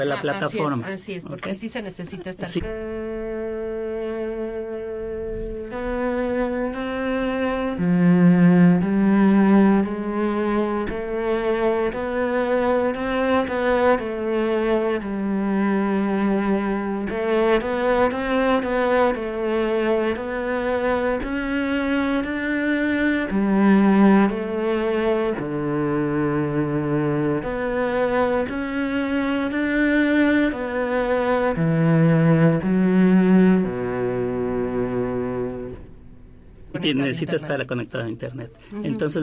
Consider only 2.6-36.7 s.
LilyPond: \new Staff \with { instrumentName = "cello" } { \time 4/4 \tempo 4 = 58 a2. b4 | c'4 f4 g4 gis4 | a4 b4 c'8 b8 a4 | g2 a8 b8 c'8 b8 |
a4 b4 cis'4 d'4 | g4 a4 d2 | b4 cis'4 d'4 b4 | e4 fis4 b,2 | }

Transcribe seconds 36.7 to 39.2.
conectado a necesita internet. estar conectado a internet. Entonces